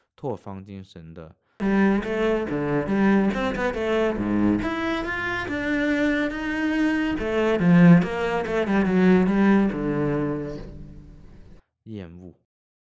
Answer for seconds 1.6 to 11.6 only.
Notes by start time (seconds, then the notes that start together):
1.60 G3
2.04 A3
2.49 D3
2.86 G3
3.34 C4
3.55 B3
3.74 A3
4.17 G#2
4.62 E4
5.04 F4
5.48 D4
6.30 D#4
7.19 A3
7.59 F3
8.02 A#3
8.46 A3
8.67 G3
8.85 F#3
9.27 G3
9.72 D3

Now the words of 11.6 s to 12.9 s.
厌恶，